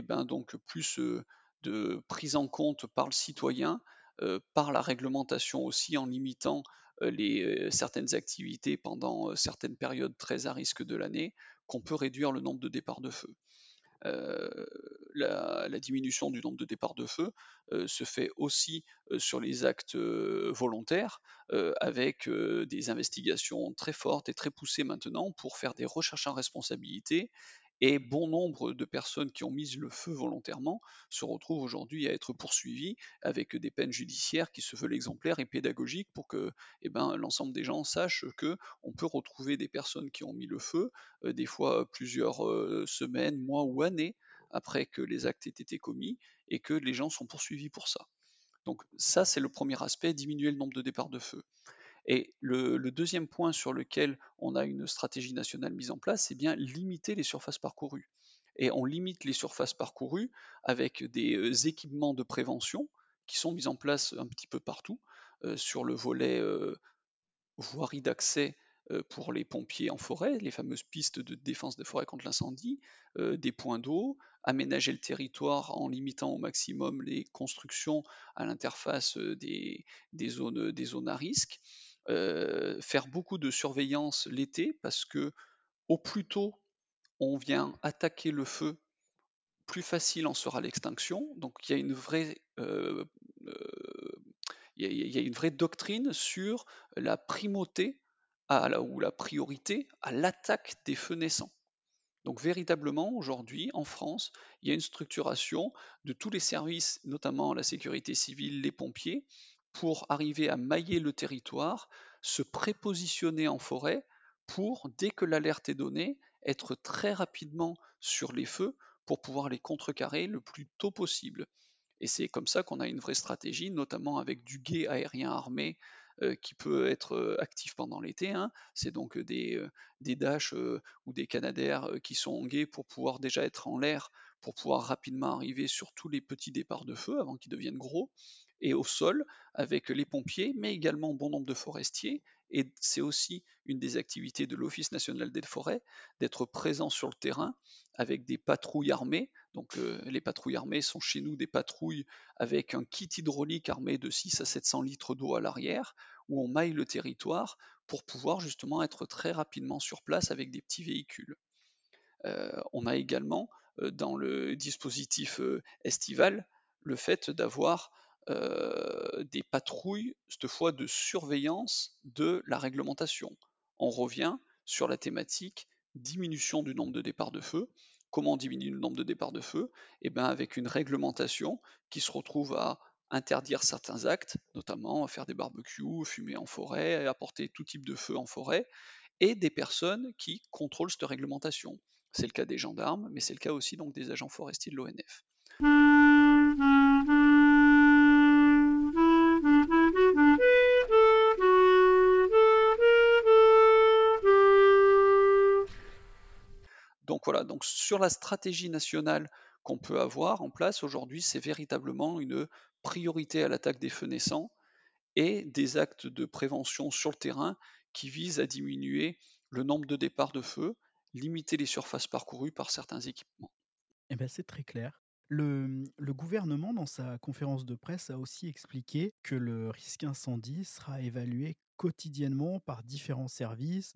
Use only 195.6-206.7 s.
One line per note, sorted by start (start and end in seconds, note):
195.60 196.55 D4
196.55 197.03 C#4
197.04 198.92 D4
198.92 199.40 E4
199.40 199.64 D4
199.67 199.91 E4
199.92 200.13 F#4
200.13 200.37 D4
200.38 200.86 B4
200.88 201.36 A4
201.37 202.29 F#4
202.29 202.77 A4
202.77 203.23 A#4
203.23 204.19 A4
204.22 205.66 G4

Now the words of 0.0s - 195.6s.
ben donc plus euh, de prise en compte par le citoyen, par la réglementation aussi en limitant les, certaines activités pendant certaines périodes très à risque de l'année, qu'on peut réduire le nombre de départs de feu. Euh, la, diminution du nombre de départs de feu euh, se fait aussi euh, sur les actes volontaires, avec des investigations très fortes et très poussées maintenant pour faire des recherches en responsabilité et bon nombre de personnes qui ont mis le feu volontairement se retrouvent aujourd'hui à être poursuivies avec des peines judiciaires qui se veulent exemplaires et pédagogiques pour que eh ben, l'ensemble des gens sachent que on peut retrouver des personnes qui ont mis le feu, euh, des fois plusieurs euh, semaines, mois ou années après que les actes aient été commis et que les gens sont poursuivis pour ça. Donc ça, c'est le premier aspect, diminuer le nombre de départs de feu. Et le, deuxième point sur lequel on a une stratégie nationale mise en place, c'est bien limiter les surfaces parcourues. Et on limite les surfaces parcourues avec des euh, équipements de prévention qui sont mises en place un petit peu partout sur le volet voirie d'accès pour les pompiers en forêt, les fameuses pistes de défense des forêts contre l'incendie, des points d'eau, aménager le territoire en limitant au maximum les constructions à l'interface des, zones, des zones à risque, faire beaucoup de surveillance l'été parce que au plus tôt on vient attaquer le feu, plus facile en sera l'extinction. Donc il y a une vraie il y, a une vraie doctrine sur la primauté ou la priorité à l'attaque des feux naissants. Donc véritablement, aujourd'hui, en France, il y a une structuration de tous les services, notamment la sécurité civile, les pompiers, pour arriver à mailler le territoire, se prépositionner en forêt pour, dès que l'alerte est donnée, être très rapidement sur les feux pour pouvoir les contrecarrer le plus tôt possible. Et c'est comme ça qu'on a une vraie stratégie, notamment avec du guet aérien armé euh, qui peut être euh, actif pendant l'été. Hein. C'est donc des, euh, des Dash ou des Canadair qui sont en guet pour pouvoir déjà être en l'air, pour pouvoir rapidement arriver sur tous les petits départs de feu avant qu'ils deviennent gros, et au sol avec les pompiers, mais également bon nombre de forestiers. Et c'est aussi une des activités de l'Office national des forêts d'être présent sur le terrain avec des patrouilles armées. Donc les patrouilles armées sont chez nous des patrouilles avec un kit hydraulique armé de 6 à 700 litres d'eau à l'arrière, où on maille le territoire pour pouvoir justement être très rapidement sur place avec des petits véhicules. Euh, on a également euh, dans le dispositif euh, estival le fait d'avoir des patrouilles, cette fois de surveillance de la réglementation. On revient sur la thématique diminution du nombre de départs de feu. Comment on diminue le nombre de départs de feu? Eh bien avec une réglementation qui se retrouve à interdire certains actes, notamment faire des barbecues, fumer en forêt, apporter tout type de feu en forêt, et des personnes qui contrôlent cette réglementation. C'est le cas des gendarmes, mais c'est le cas aussi des agents forestiers de l'ONF.